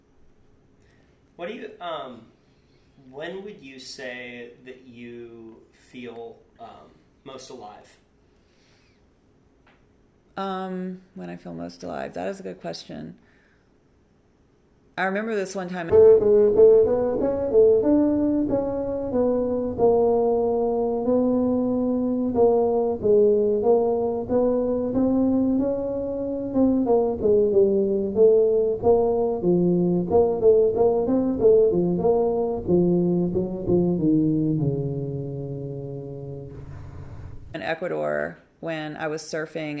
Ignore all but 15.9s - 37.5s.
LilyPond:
\new Staff \with { instrumentName = "tuba" } { \time 4/4 \tempo 4 = 93 a8 gis8 a8 b8 cis'8 a8 d'4 | cis'4 b4 ais2 | b2 ais4 gis4 | ais4 b4 c'4 cis'4~ |
cis'8 c'8 ais8 gis8 g4 a4 | ais4 f4 ais8 a8 ais8 c'8 | a8 f8 ais4 f4 fis8 f8 | dis4 cis2. | }